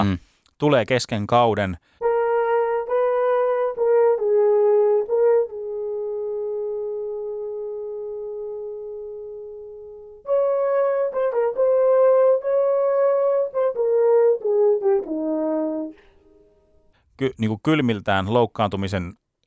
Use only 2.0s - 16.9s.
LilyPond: \new Staff \with { instrumentName = "horn" } { \time 4/4 \tempo 4 = 138 ais'2 b'2 | ais'4 gis'2 ais'4 | gis'1~ | gis'1~ |
gis'2. cis''4~ | cis''4 c''8 ais'8 c''2 | cis''2~ cis''8 c''8 ais'4~ | ais'8 gis'4 g'8 dis'2 | }